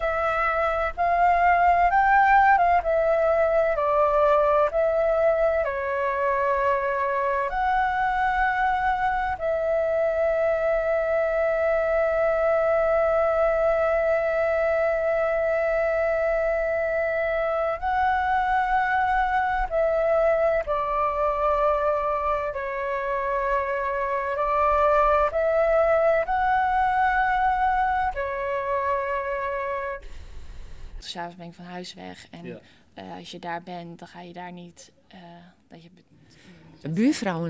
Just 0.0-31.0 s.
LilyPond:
\new Staff \with { instrumentName = "flute" } { \time 4/4 \tempo 4 = 64 e''4 f''4 g''8. f''16 e''4 | d''4 e''4 cis''2 | fis''2 e''2~ | e''1~ |
e''2. fis''4~ | fis''4 e''4 d''2 | cis''2 d''4 e''4 | fis''2 cis''2 | }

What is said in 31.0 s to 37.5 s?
uur 's avonds ben ik van huis weg. En eh, als je daar bent, dan ga je daar niet... eh, dat je, De buurvrouwen